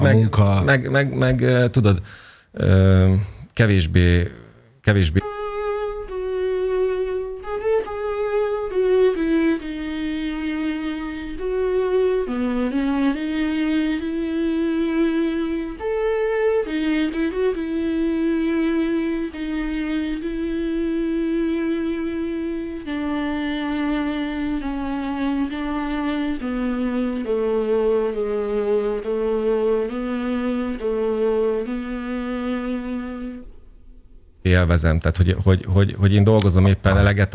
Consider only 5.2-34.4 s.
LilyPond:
\new Staff \with { instrumentName = "viola" } { \time 4/4 \tempo 4 = 68 gis'4 fis'4. gis'16 a'16 gis'4 | fis'8 e'8 dis'2 fis'4 | b8 cis'8 dis'4 e'2 | a'4 dis'8 e'16 fis'16 e'2 |
dis'4 e'2. | d'2 cis'4 d'4 | b4 a4 gis4 a4 | b4 a4 b2 | }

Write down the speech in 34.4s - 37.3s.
élvezem, tehát hogy, hogy, hogy, hogy én dolgozom éppen eleget